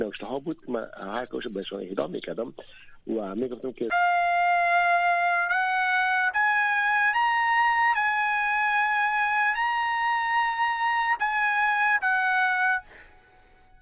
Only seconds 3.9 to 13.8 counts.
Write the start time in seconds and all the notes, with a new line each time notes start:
3.90 F5
5.49 F#5
6.33 G#5
7.13 A#5
7.95 G#5
9.55 A#5
11.19 G#5
12.01 F#5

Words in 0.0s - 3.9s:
نوشته ها بود. که من هر کاش به شما اهدا می‌کردم و می‌گفتم که